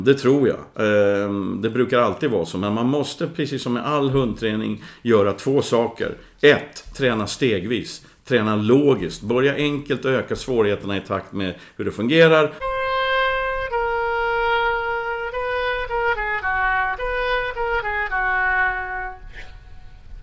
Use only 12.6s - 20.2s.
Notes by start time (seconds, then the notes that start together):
12.60 C5
13.70 A#4
15.32 B4
15.89 A#4
16.16 G#4
16.41 F#4
16.98 B4
17.55 A#4
17.82 G#4
18.09 F#4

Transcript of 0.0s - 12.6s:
Det tror jag. Ehm, det brukar alltid vara så. Men man måste, precis som med all hundträning, göra två saker. Ett, träna stegvis. Träna logiskt. Börja enkelt och öka svårigheterna i takt med hur det fungerar.